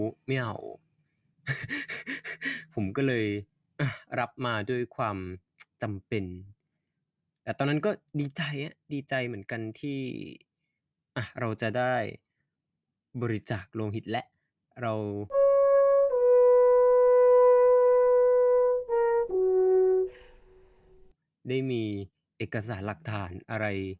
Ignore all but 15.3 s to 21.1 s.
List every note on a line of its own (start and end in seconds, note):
15.30 16.10 C#5
16.10 18.87 B4
18.87 19.27 A#4
19.29 20.09 F#4